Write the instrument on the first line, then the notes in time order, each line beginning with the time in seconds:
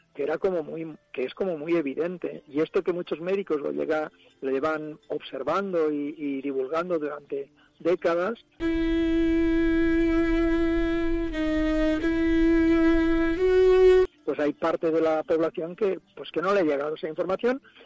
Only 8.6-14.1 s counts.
viola
8.60 E4
11.32 D#4
12.02 E4
13.37 F#4